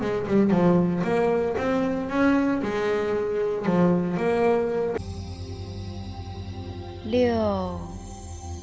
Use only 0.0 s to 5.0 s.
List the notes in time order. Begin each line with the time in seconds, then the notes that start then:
0.00 G#3
0.27 G3
0.50 F3
1.03 A#3
1.57 C4
2.09 C#4
2.62 G#3
3.65 F3
4.16 A#3